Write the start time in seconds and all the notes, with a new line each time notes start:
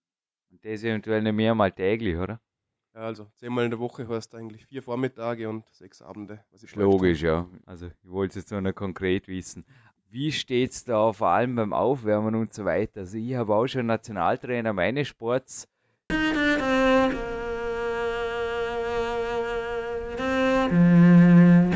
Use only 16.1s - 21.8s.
16.10 D#4
16.34 D4
16.59 C4
17.12 A#3
20.18 C4
20.70 F3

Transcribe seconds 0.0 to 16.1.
Und das eventuell nicht mehrmal täglich, oder? Ja, also zehnmal in der Woche hast du eigentlich vier Vormittage und sechs Abende. Was ich Logisch, ja. Also ich wollte es jetzt noch konkret wissen. Wie steht es da vor allem beim Aufwärmen und so weiter? Also ich habe auch schon Nationaltrainer meines Sports